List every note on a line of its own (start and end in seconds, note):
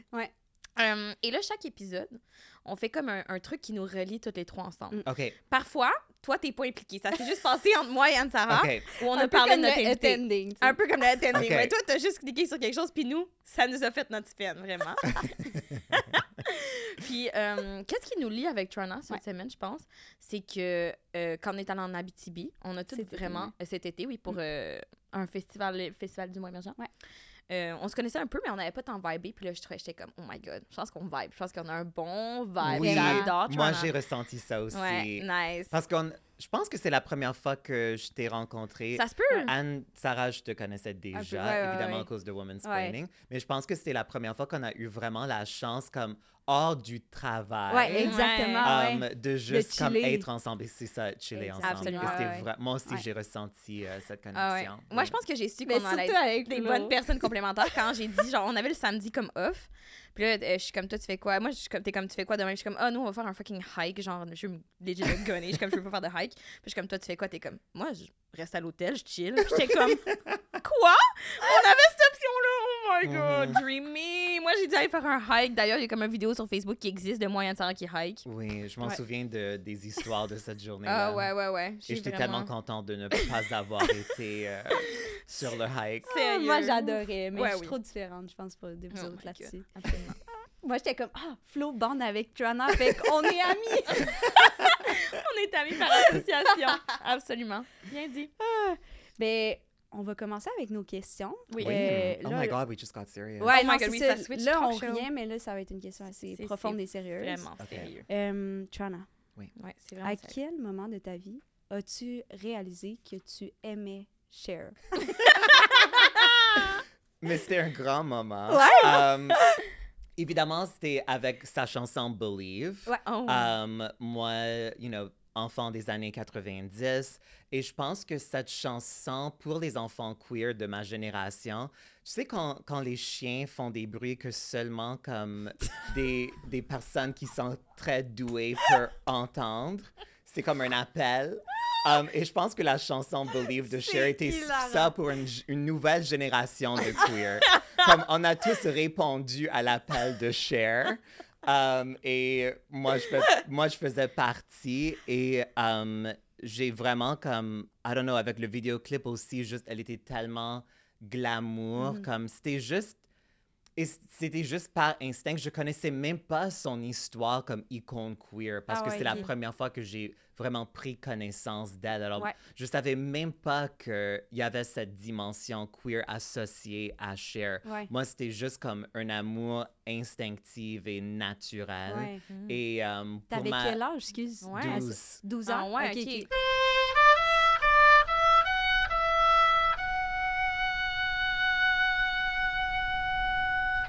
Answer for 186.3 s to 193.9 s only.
186.31 186.95 C5
186.95 187.15 D5
187.15 187.58 E5
187.61 188.04 D5
188.07 188.44 E5
188.44 188.88 F#5
188.89 189.76 E5
189.77 193.88 F#5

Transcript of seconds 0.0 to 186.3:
Ouais. Euh, et là, chaque épisode, on fait comme un, un truc qui nous relie toutes les trois ensemble. Mm. OK. Parfois, toi, t'es pas impliqué. Ça s'est juste passé entre moi et Anne-Sara, OK. où on un a parlé de notre attending. tu sais. Un peu comme le attending. Ouais, toi, t'as juste cliqué sur quelque chose, puis nous, ça nous a fait notre peine, vraiment. puis, euh, qu'est-ce qui nous lie avec Trana cette Ouais. semaine, je pense, c'est que euh, quand on est allé en Abitibi, on a tout vraiment, euh, cet été, oui, pour Mm. euh, un festival, le festival du mois émergent. Ouais. Euh, on se connaissait un peu, mais on n'avait pas tant vibé. Puis là, je trouvais, j'étais comme, oh my god, je pense qu'on vibe. Je pense qu'on a un bon vibe. Oui, J'adore moi j'ai ressenti ça aussi. Ouais, nice. Parce qu'on je pense que c'est la première fois que je t'ai rencontré. Ça se peut. Anne, Sarah, je te connaissais déjà, ouais, évidemment ouais. à cause de Women's Planning. Mais je pense que c'était la première fois qu'on a eu vraiment la chance, comme hors du travail, Ouais, exactement. um, ouais. de juste comme être ensemble. Et c'est ça, chiller ensemble. Absolument. Ouais, ouais. vra- Moi aussi, Ouais. j'ai ressenti euh, cette Ah ouais. connexion. Moi, Oui. je pense que j'ai su qu'on allait avec des bonnes personnes complémentaires quand j'ai dit genre on avait le samedi comme off puis là euh, je suis comme toi tu fais quoi? Moi je suis comme t'es comme tu fais quoi demain? Je suis comme ah nous on va faire un fucking hike genre je veux me legit gunner je suis comme je veux pas faire de hike puis je suis comme toi tu fais quoi? T'es comme moi je reste à l'hôtel je chill Puis j'étais comme quoi? On avait cette option là oh my god Mhm. dreamy moi j'ai dit aller faire un hike d'ailleurs il y a comme une vidéo sur Facebook qui existe de moi et Anne-Sarah qui hike Oui, je m'en Ouais. souviens de, des histoires de cette journée. ah ouais ouais ouais Et j'étais vraiment- tellement contente de ne pas avoir été euh, sur le hike. Ah? Moi, j'adorais, mais Ouais, je suis oui. trop différente, je pense, pas de vous Oh autres my là-dessus. God, absolument. Moi, j'étais comme, ah, Flo bande avec Trana, fait qu'on est amis. on est amis par association absolument bien dit Ben, on va commencer avec nos questions. Oui. Euh, oh là, my God, we just got serious. Ouais, Oh non, my God, oui, ça. switch Là, on show. revient, mais là, ça va être une question assez profonde et sérieuse. Vraiment Ok. sérieux. Euh, Trana, Ouais, c'est vraiment à sérieux. quel moment de ta vie as-tu réalisé que tu aimais Cher? Mais c'était un grand moment. Ouais. Um, évidemment, c'était avec sa chanson Believe. Ouais. Oh. Um, moi, you know, enfant des années 90. Et je pense que cette chanson, pour les enfants queer de ma génération, tu sais, quand, quand les chiens font des bruits que seulement comme des, des personnes qui sont très douées peuvent entendre, c'est comme un appel. Um, et je pense que la chanson Believe de Cher était ça pour une, une nouvelle génération de queer. comme on a tous répondu à l'appel de Cher. Um, et moi je, fais- moi, je faisais partie et um, j'ai vraiment comme, I don't know, avec le vidéoclip aussi, juste, elle était tellement glamour, Mhm. comme c'était juste, et c'était juste par instinct. Je connaissais même pas son histoire comme icône queer parce Ah que ouais, c'est la première fois que j'ai vraiment pris connaissance d'elle. Alors, Ouais. je savais même pas qu'il y avait cette dimension queer associée à Cher. Ouais. Moi, c'était juste comme un amour instinctif et naturel. Ouais. Et euh, pour T'avais ma... quel âge, excuse? Ouais. 12. 12 Ah ans? ouais, Ok, ok, ok.